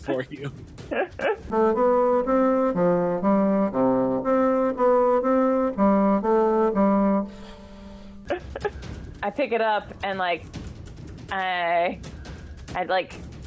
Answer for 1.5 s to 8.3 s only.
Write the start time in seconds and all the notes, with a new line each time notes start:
1.50 A3
1.74 B3
2.25 C4
2.74 F3
3.21 G3
3.71 C3
4.23 C4
4.76 B3
5.22 C4
5.77 G3
6.21 A3
6.74 G3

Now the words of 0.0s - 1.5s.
for you.